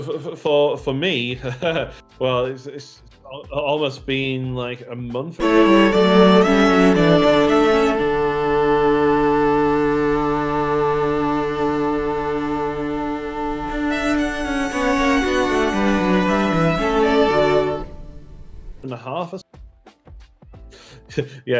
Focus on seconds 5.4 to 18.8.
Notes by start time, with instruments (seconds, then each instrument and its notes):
5.40 cello A3, viola E4, violin A4 C#5
5.66 cello G3
5.92 cello F#3, viola A3, violin D5
6.42 cello G3, viola C#4, violin E5
6.70 cello F#3
6.95 cello E3, viola D4, violin D5
7.24 cello D3
7.47 cello A3, violin E5
7.70 viola C#4
7.98 cello D3, viola D4, violin F#5
13.70 cello D4
13.90 violin E5
14.18 violin F#5
14.45 cello C#4
14.71 cello B3, viola C#4, violin C#5
14.97 cello A#3
15.20 cello B3, viola D4, violin F#4
15.49 cello A3
15.72 cello G3, violin B4
15.99 cello F#3
16.27 cello G3, violin E5
16.51 cello E3
16.76 cello A3, viola C#4, violin A4
17.02 violin D5
17.27 cello D3, viola F#4